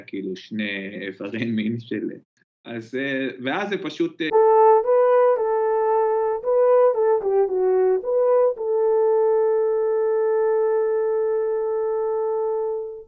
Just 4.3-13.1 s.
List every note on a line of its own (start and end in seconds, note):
4.31 4.84 A4
4.84 5.36 B4
5.36 6.42 A4
6.43 6.94 B4
6.94 7.21 A4
7.21 7.48 G4
7.48 8.01 F#4
8.03 8.56 B4
8.56 13.07 A4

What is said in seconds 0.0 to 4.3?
כאילו שני איברי מין של... אז, ואז זה פשוט